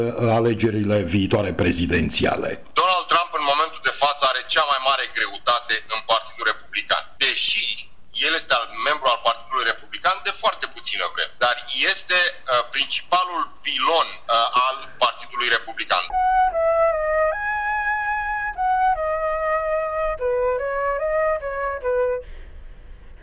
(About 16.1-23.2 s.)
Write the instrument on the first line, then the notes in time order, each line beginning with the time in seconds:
flute
16.10 F#5
16.52 E5
16.92 D#5
17.31 G#5
18.55 F#5
18.94 D#5
20.19 B4
20.58 C#5
20.98 D#5
21.40 C#5
21.81 B4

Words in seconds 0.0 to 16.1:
alegerile viitoare prezidențiale. Donald Trump în momentul de față are cea mai mare greutate în Partidul Republican. Deși el este al membru al Partidului Republican de foarte puțină vreme, dar este uh, principalul pilon uh, al Partidului Republican.